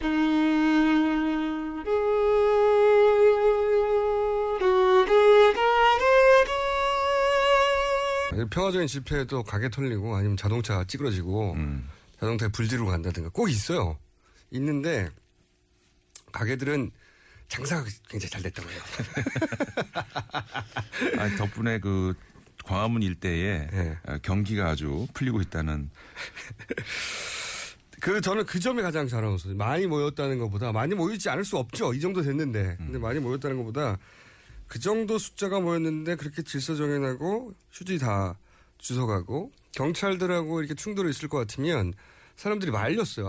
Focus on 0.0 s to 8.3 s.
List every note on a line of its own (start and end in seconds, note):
0.01 1.84 D#4
1.84 4.60 G#4
4.60 5.06 F#4
5.08 5.54 G#4
5.55 5.99 A#4
5.99 6.45 C5
6.47 8.31 C#5